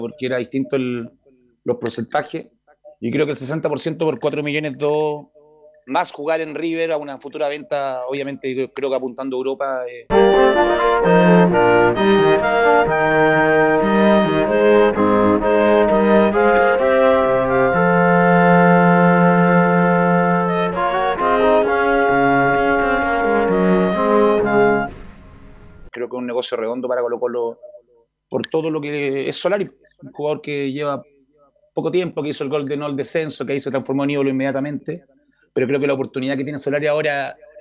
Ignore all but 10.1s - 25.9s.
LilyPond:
<<
  \new Staff \with { instrumentName = "clarinet" } { \time 4/4 \tempo 4 = 130 d''2 c''4 ais'4 | dis''4 f''4 g''2 | dis''4. c''4 gis'4 c''8~ | c''8 dis''4 f''4 e''4. |
f''1~ | f''2~ f''8 dis''8 cis''4 | dis''4 f''2.~ | f''4 dis''2 f''4 | }
  \new Staff \with { instrumentName = "horn" } { \time 4/4 g'4 f'8 ais'4 a'8 f'4 | g'4 ais'2.~ | ais'4 g'8 gis'4 dis'4 gis'8~ | gis'8 ais'4 c''2~ c''8~ |
c''1~ | c''2. ais'4 | gis'1 | ais'2 gis'2 | }
  \new Staff \with { instrumentName = "trombone" } { \time 4/4 ais8 c'8 d'16 dis'16 f'8 dis'4 d'4 | dis'4. d'8 dis'2~ | dis'2~ dis'8 c'4 dis'8~ | dis'4. gis'4 g'4.~ |
g'8 a'2.~ a'8~ | a'2. f'8 fis'8 | f'8 dis'8 cis'2.~ | cis'2 c'4 gis4 | }
  \new Staff \with { instrumentName = "cello" } { \time 4/4 g8 a8 ais4 f4 ais,4 | g8 dis8 ais4 dis2 | g4 dis8 gis4 gis,4 gis8~ | gis8 g4 gis8 ais8 c'4 c8~ |
c8 f2.~ f8~ | f2. ais4 | c'4 cis'4 cis4 cis'8 c'8 | ais8 gis8 fis4 gis4 cis4 | }
>>